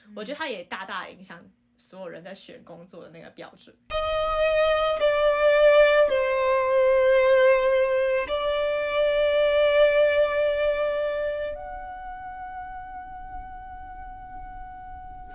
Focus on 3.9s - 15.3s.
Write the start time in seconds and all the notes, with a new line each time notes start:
3.90 D#5
5.00 D5
6.09 C5
8.28 D5
11.55 F#5